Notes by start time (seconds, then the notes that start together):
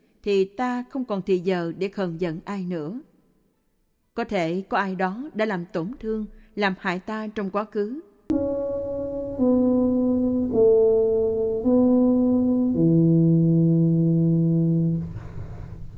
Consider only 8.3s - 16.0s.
8.30 C#4
9.38 B3
10.52 A3
11.63 B3
12.74 E3